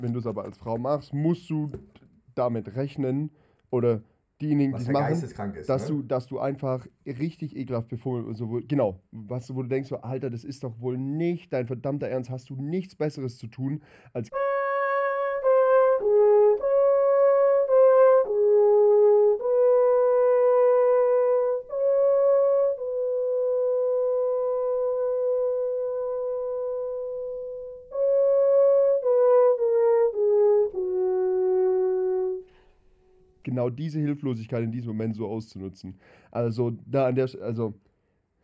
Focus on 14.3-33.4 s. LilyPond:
\new Staff \with { instrumentName = "horn" } { \time 4/4 \tempo 4 = 106 cis''2 c''4 gis'4 | cis''2 c''4 gis'4~ | gis'4 b'2.~ | b'4 cis''2 b'4~ |
b'1~ | b'1 | cis''2 b'4 ais'4 | gis'4 fis'2. | }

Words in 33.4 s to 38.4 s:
genau diese Hilflosigkeit in diesem Moment so auszunutzen. Also, da an der, also,